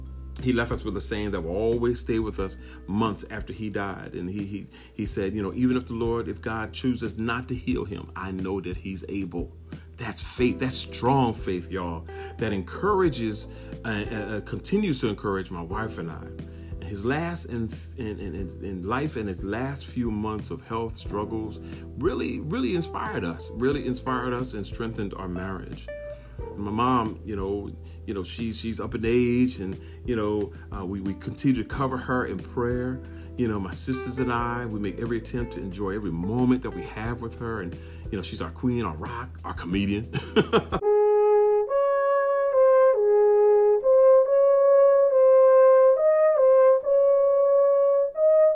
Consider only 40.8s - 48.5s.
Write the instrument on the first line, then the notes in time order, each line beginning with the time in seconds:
horn
40.81 G#4
41.67 C#5
42.53 C5
42.94 G#4
43.82 C5
44.25 C#5
45.10 C5
45.96 D#5
46.37 C5
46.83 C#5
48.14 D#5